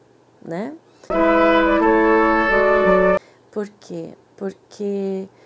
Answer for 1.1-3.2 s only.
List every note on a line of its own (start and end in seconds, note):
1.10 1.79 G#3
1.10 2.48 E4
1.10 1.80 B4
1.10 1.62 E5
1.65 1.82 D5
1.79 2.47 A3
1.79 3.17 A4
1.79 2.50 C#5
2.48 2.84 G#3
2.48 3.17 F#4
2.48 3.17 D5
2.84 3.17 F#3